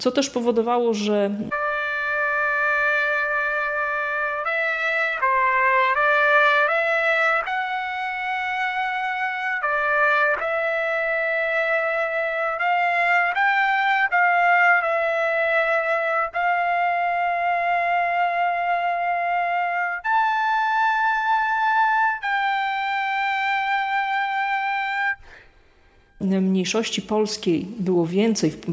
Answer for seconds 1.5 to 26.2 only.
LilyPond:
\new Staff \with { instrumentName = "trumpet" } { \time 4/4 \tempo 4 = 81 d''1 | e''4 c''4 d''4 e''4 | fis''2. d''4 | e''2. f''4 |
g''4 f''4 e''2 | f''1~ | f''4 a''2. | g''1 | }